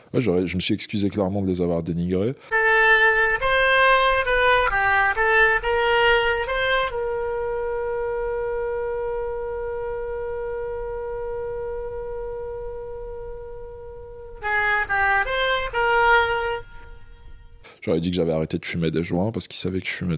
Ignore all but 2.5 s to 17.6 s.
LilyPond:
\new Staff \with { instrumentName = "oboe" } { \time 4/4 \tempo 4 = 136 a'2 c''2 | b'4 g'4 a'4 ais'4~ | ais'4 c''4 ais'2~ | ais'1~ |
ais'1~ | ais'1~ | ais'2. gis'4 | g'4 c''4 ais'2 | }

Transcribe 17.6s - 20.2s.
J'aurais dit que j'avais arrêté de fumer des joints, parce qu'ils savaient que je fumais